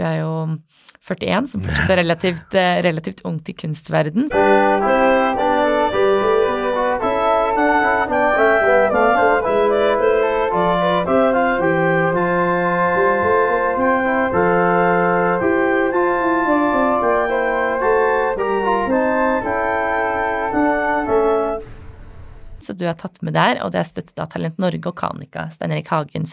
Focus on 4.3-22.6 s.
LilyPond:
<<
  \new Staff \with { instrumentName = "clarinet" } { \time 4/4 \tempo 4 = 111 b'4 c''4 d''2~ | d''4 e''4 fis''4 g''4~ | g''8 f''4 e''8 d''8 c''4 d''8~ | d''8 e''8 f''8 g''4 a''4.~ |
a''4. g''4 f''4.~ | f''8 g''4 a''2 g''8~ | g''4 a''4 ais''4 a''4 | g''2 fis''4 e''4 | }
  \new Staff \with { instrumentName = "flute" } { \time 4/4 g'2~ g'8 a'8 b'4~ | b'4 a'2 d''8 e''8~ | e''8 d''8 c''8 b'4. a'4 | b'8 c''2.~ c''8~ |
c''1~ | c''2~ c''8 d''4. | c''2 ais'4 c''4 | a'1 | }
  \new Staff \with { instrumentName = "trombone" } { \time 4/4 d'4 e'4 d'4 g'4~ | g'8 fis'8 e'4 d'8 e'8 d'8 cis'8 | b8 a8 d'8 e'2 f'8~ | f'8 g'8 f'8 g'4 f'4.~ |
f'2 e'8 a'4.~ | a'8 g'4 f'2~ f'8 | e'4 fis'4 g'8 f'8 dis'4 | e'2 d'4 cis'4 | }
  \new Staff \with { instrumentName = "tuba" } { \time 4/4 g4 c'4 b4 g8 a8 | b4 cis'4 d'8 cis'8 b8 a8 | g8 b8 a8 gis4 a4 f8~ | f8 c'4 e4 f4. |
g8 a8 ais8 c'4 f4.~ | f8 e'4 f'8 e'8 d'8 c'8 ais8~ | ais4 a4 g4 c'4 | cis'2 d'4 a4 | }
>>